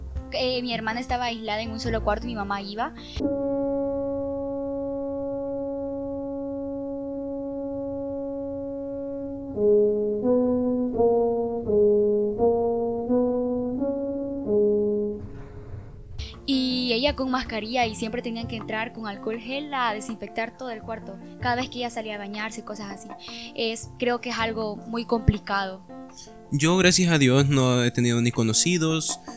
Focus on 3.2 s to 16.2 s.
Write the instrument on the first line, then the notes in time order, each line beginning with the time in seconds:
tuba
3.20 C#4
9.55 G#3
10.22 B3
10.94 A#3
11.65 G#3
12.38 A#3
13.07 B3
13.77 C#4
14.45 G#3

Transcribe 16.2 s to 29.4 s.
y ella con mascarilla y siempre tenían que entrar con alcohol gel a desinfectar todo el cuarto. Cada vez que ella salía a bañarse, cosas así. Es, creo que es algo muy complicado. Yo, gracias a Dios, no he tenido ni conocidos,